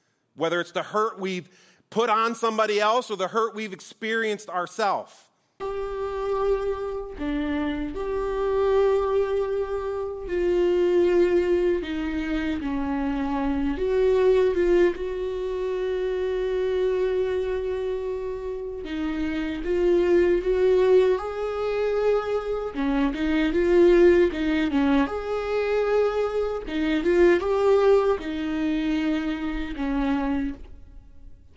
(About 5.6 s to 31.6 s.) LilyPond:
\new Staff \with { instrumentName = "viola" } { \time 4/4 \tempo 4 = 77 g'2 d'4 g'4~ | g'2 f'2 | dis'4 cis'4. fis'4 f'8 | fis'1~ |
fis'4 dis'4 f'4 fis'4 | gis'2 cis'8 dis'8 f'4 | dis'8 cis'8 gis'2 dis'8 f'8 | g'4 dis'2 cis'4 | }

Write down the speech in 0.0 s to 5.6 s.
Whether it's the hurt we've put on somebody else or the hurt we've experienced ourselves.